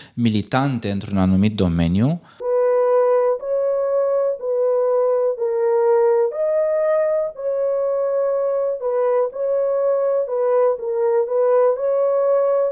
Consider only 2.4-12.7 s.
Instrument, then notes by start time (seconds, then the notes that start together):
horn
2.40 B4
3.39 C#5
4.39 B4
5.37 A#4
6.31 D#5
7.35 C#5
8.80 B4
9.32 C#5
10.27 B4
10.78 A#4
11.27 B4
11.76 C#5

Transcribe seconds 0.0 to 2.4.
militante într-un anumit domeniu,